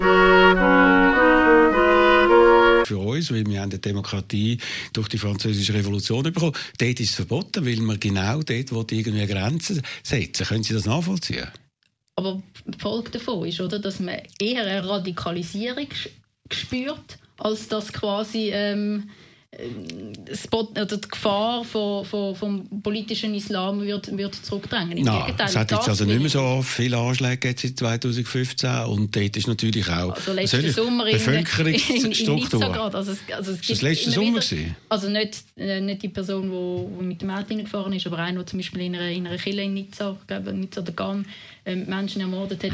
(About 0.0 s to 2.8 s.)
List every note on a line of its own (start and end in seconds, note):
0.00 1.12 F#3
0.00 0.55 F#4
0.00 0.55 A#4
0.00 0.56 C#5
0.55 1.16 C#4
0.55 1.69 F#4
0.55 0.85 B4
0.85 1.12 A#4
1.12 1.41 B3
1.12 1.73 D#4
1.12 2.26 D#5
1.44 1.71 A#3
1.71 2.28 G#3
1.71 2.85 F4
1.71 2.28 B4
2.28 2.85 A#3
2.28 2.85 A#4
2.28 2.85 C#5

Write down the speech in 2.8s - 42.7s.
für uns, weil wir haben die Demokratie durch die französische Revolution bekommen. Dort ist es verboten, weil man genau dort will irgendwie Grenzen setzen. Können Sie das nachvollziehen? Aber die Folge davon ist, oder, dass man eher eine Radikalisierung spürt, als dass quasi ähm, das Pot- oder die Gefahr von, von, vom politischen Islam wird, wird zurückdrängen. Im Na, Gegenteil. es hat jetzt das also nicht mehr so viele Anschläge seit 2015 und dort ist natürlich auch Also letzten ich- Sommer in, in, in Bevölkerungsstruktur. gerade. Also es, also es das gibt letzte Sommer wieder-? Also nicht, äh, nicht die Person, die wo, wo mit dem Auto reingefahren ist, aber einer, der zum Beispiel in einer, in einer Kille in Nizza, glaube Nizza oder Gam, ähm, Menschen ermordet hat.